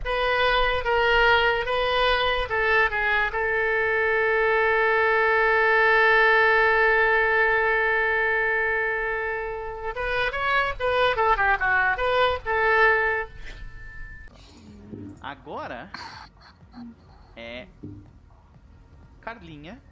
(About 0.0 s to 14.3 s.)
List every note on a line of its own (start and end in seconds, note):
0.05 0.84 B4
0.84 1.65 A#4
1.65 2.48 B4
2.49 2.90 A4
2.90 3.31 G#4
3.32 9.94 A4
9.95 10.31 B4
10.31 10.73 C#5
10.79 11.16 B4
11.16 11.36 A4
11.36 11.57 G4
11.59 11.97 F#4
11.97 12.38 B4
12.45 13.28 A4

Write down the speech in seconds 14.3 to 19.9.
Agora é Carlinha